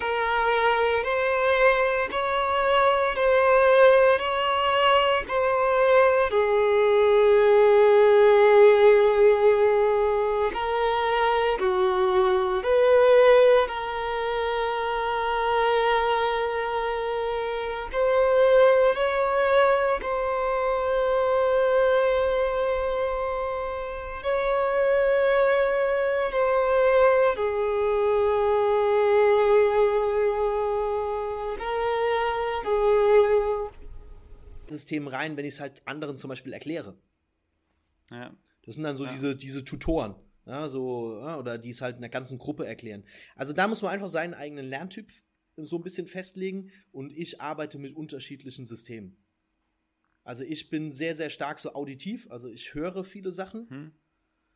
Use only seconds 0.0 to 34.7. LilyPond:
\new Staff \with { instrumentName = "violin" } { \time 4/4 \tempo 4 = 57 ais'4 c''4 cis''4 c''4 | cis''4 c''4 gis'2~ | gis'2 ais'4 fis'4 | b'4 ais'2.~ |
ais'4 c''4 cis''4 c''4~ | c''2. cis''4~ | cis''4 c''4 gis'2~ | gis'2 ais'4 gis'4 | }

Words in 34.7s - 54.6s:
System rein, wenn ich es halt anderen zum Beispiel erkläre. Ja. Das sind dann so ja. diese, diese Tutoren. Ja, so, oder die es halt in der ganzen Gruppe erklären. Also da muss man einfach seinen eigenen Lerntyp so ein bisschen festlegen und ich arbeite mit unterschiedlichen Systemen. Also ich bin sehr, sehr stark so auditiv, also ich höre viele Sachen. Hm.